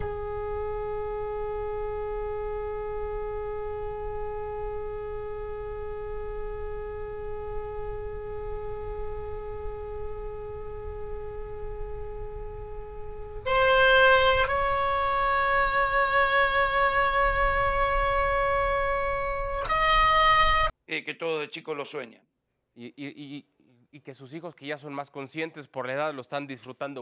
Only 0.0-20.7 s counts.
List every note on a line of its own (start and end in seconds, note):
0.00 13.43 G#4
13.45 14.47 C5
14.47 19.65 C#5
19.68 20.70 D#5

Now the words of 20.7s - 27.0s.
eh, que todos de chicos lo sueñan. Y, y- y- y que sus hijos, que ya son más conscientes por la edad, lo están disfrutando